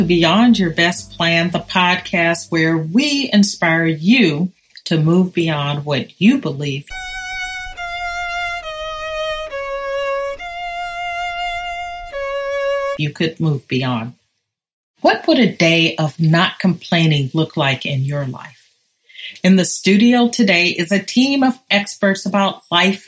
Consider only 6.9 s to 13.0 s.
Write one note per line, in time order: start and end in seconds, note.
6.90 7.74 F#5
7.77 8.62 F5
8.62 9.49 D#5
9.49 10.36 C#5
10.38 12.12 F5
12.12 12.97 C#5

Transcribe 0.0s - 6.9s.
Beyond Your Best Plan, the podcast where we inspire you to move beyond what you believe